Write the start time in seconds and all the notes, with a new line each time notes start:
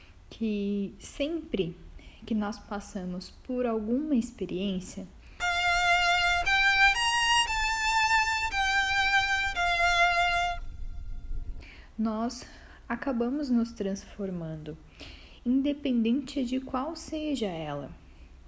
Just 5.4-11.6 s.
5.40 F5
6.46 G5
6.94 A#5
7.47 A5
8.51 G5
9.54 F5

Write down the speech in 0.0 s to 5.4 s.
que sempre que nós passamos por alguma experiência,